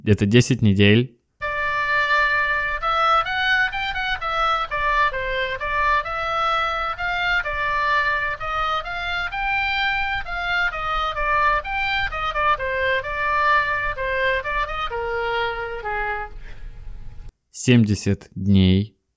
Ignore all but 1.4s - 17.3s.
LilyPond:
\new Staff \with { instrumentName = "oboe" } { \time 4/4 \tempo 4 = 129 d''2. e''4 | fis''4 g''8 fis''8 e''4 d''4 | c''4 d''4 e''2 | f''4 d''2 dis''4 |
f''4 g''2 f''4 | dis''4 d''4 g''4 dis''8 d''8 | c''4 d''2 c''4 | d''8 dis''8 ais'2 gis'4 | }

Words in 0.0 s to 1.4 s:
Это 10 недель,